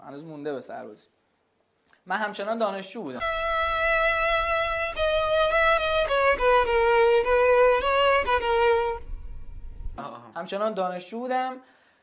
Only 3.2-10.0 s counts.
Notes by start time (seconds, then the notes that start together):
3.20 E5
4.96 D#5
5.51 E5
5.78 D#5
6.08 C#5
6.38 B4
6.66 A#4
7.24 B4
7.81 C#5
8.26 B4
8.40 A#4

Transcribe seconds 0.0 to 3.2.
هنوز مونده به سربازی. من همچنان دانشجو بودم.